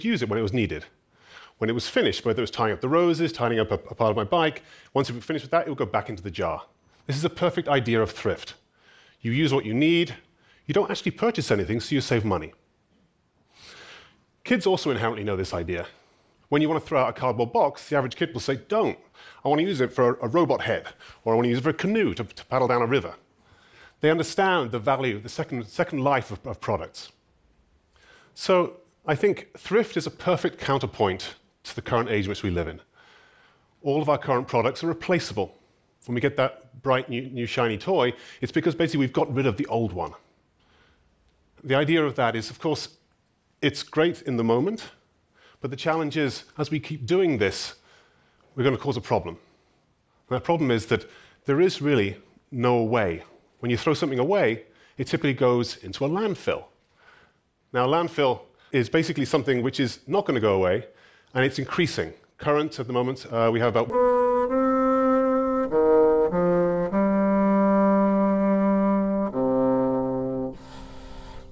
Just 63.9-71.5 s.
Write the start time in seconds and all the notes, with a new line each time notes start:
63.90 B3
64.48 C4
65.70 D#3
66.30 F3
66.90 G3
69.31 C3